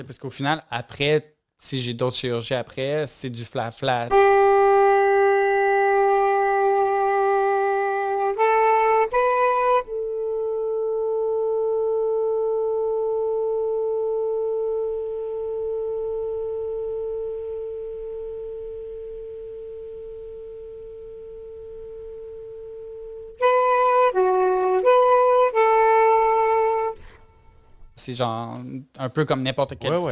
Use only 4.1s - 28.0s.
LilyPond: \new Staff \with { instrumentName = "saxophone" } { \time 4/4 \tempo 4 = 84 g'1~ | g'2 a'4 b'4 | a'1~ | a'1~ |
a'1~ | a'1~ | a'2. b'4 | fis'4 b'4 a'2 | }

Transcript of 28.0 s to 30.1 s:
C'est genre un peu comme n'importe quelle Ouais, ouais.